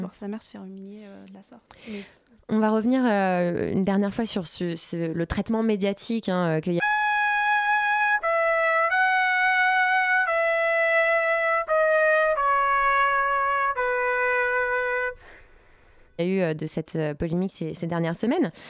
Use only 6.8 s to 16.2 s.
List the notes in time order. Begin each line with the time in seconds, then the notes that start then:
6.80 G#5
8.22 E5
8.90 F#5
10.26 E5
11.67 D#5
12.36 C#5
13.75 B4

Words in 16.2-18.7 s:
a eu euh, de cette polémique ces, dernières semaines,